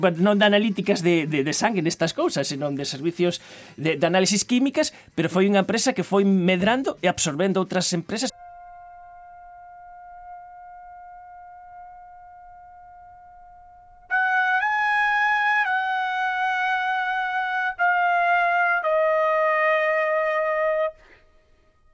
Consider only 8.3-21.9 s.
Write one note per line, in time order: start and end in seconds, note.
8.30 14.09 F5
14.09 14.60 F#5
14.60 15.64 G#5
15.64 17.75 F#5
17.78 18.83 F5
18.83 20.93 D#5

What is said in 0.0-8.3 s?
non de analíticas de, de, de sangue nestas cousas, senón de servicios de, de análisis químicas, pero foi unha empresa que foi medrando e absorbendo outras empresas